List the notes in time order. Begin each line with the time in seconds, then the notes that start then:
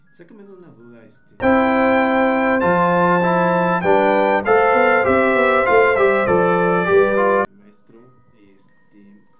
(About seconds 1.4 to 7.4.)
1.40 C4 E4 C5 G5
2.60 F3 F4 A5
3.22 E4
3.81 G3 D4 B4 G5
4.44 A3 A4 C5 F5
4.73 B3
5.04 C4 G4 E5
5.34 B3
5.65 A3 F4 F5
5.95 G3 G4 E5
6.26 F3 A4 D5
6.85 G3 G4 B4
7.16 F4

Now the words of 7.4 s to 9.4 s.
maestro. Este,